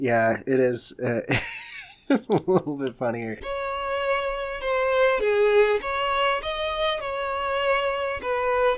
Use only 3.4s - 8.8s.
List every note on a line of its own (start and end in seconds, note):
3.42 4.61 C#5
4.61 5.19 C5
5.19 5.79 G#4
5.81 6.41 C#5
6.42 7.00 D#5
7.00 8.20 C#5
8.22 8.77 B4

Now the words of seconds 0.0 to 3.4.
Yeah, it is. Uh, it's a little bit funnier.